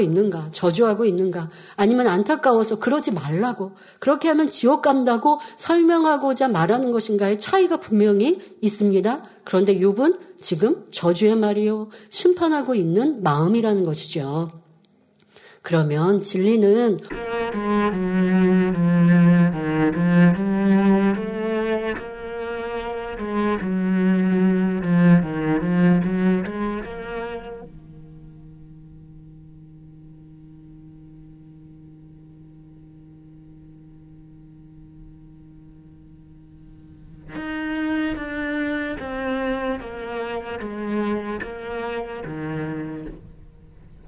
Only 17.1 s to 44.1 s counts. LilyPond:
\new Staff \with { instrumentName = "cello" } { \time 4/4 \tempo 4 = 74 ais8 gis8 fis4 f4 dis8 f8 | g4 a4 ais4. gis8 | fis4. f8 dis8 f8 fis8 gis8 | ais4 dis2.~ |
dis1~ | dis1~ | dis4 dis'4 d'4 c'4 | ais4 gis4 ais4 dis4 | }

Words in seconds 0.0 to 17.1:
있는가, 저주하고 있는가, 아니면 안타까워서 그러지 말라고, 그렇게 하면 지옥 간다고 설명하고자 말하는 것인가의 차이가 분명히 있습니다. 그런데 욥은 지금 저주의 말이요, 심판하고 있는 마음이라는 것이죠. 그러면 진리는